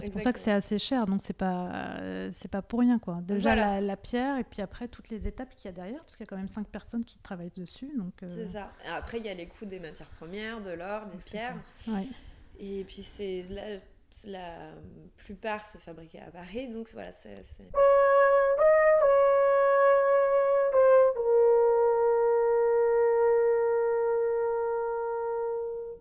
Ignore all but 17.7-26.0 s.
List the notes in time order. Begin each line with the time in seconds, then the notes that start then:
17.74 C#5
18.58 D#5
19.01 C#5
20.73 C5
21.15 A#4